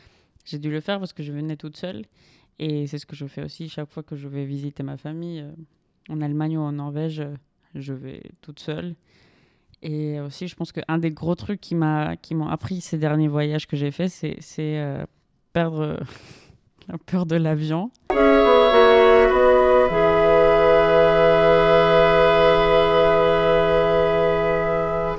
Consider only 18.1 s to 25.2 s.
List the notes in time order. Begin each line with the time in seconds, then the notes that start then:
18.10 C#4 G#4 C#5 E5
18.44 B3
18.70 A#3 F#4
19.28 B3 B4 D#5
19.87 E3 G#4 E5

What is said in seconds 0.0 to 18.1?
J'ai dû le faire parce que je venais toute seule et c'est ce que je fais aussi chaque fois que je vais visiter ma famille euh, en Allemagne ou en Norvège. euh, Je vais toute seule. Et aussi, je pense qu'un des gros trucs qui m'ont appris ces derniers voyages que j'ai faits, c'est c'est, euh, perdre la peur de l'avion,